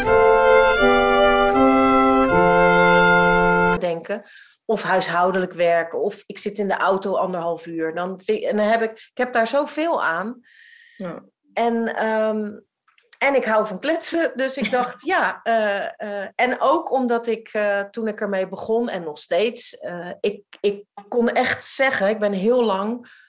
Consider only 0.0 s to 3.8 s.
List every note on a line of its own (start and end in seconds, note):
0.00 0.80 A3
0.00 0.75 A4
0.00 0.76 C5
0.00 1.53 F5
0.76 1.54 B3
0.76 2.26 G4
0.76 1.51 D5
1.53 2.29 C4
1.53 3.77 C5
1.53 2.27 E5
2.27 3.77 F3
2.27 3.77 A4
2.27 3.77 F5